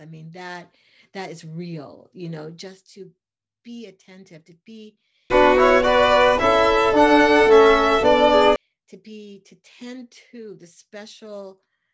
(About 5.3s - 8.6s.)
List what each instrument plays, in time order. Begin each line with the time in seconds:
5.30 tuba B3, trombone D4, violin F#4 B4
5.57 trombone E4, violin C#5
5.83 trombone F#4, violin B4 D5
6.39 tuba C#4, trombone E4, violin A4 E5
6.92 tuba D4, trombone D4, violin F#5
7.45 tuba A3, trombone C#4, violin E5
8.01 tuba B3, trombone D4, violin D5
8.31 violin G#4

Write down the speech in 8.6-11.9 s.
to be to tend to the special